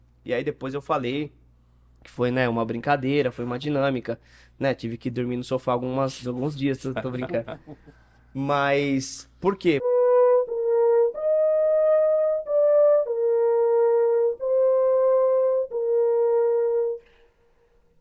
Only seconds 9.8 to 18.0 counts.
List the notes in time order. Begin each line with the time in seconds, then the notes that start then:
9.80 B4
10.47 A#4
11.14 D#5
12.46 D5
13.06 A#4
14.39 C5
15.71 A#4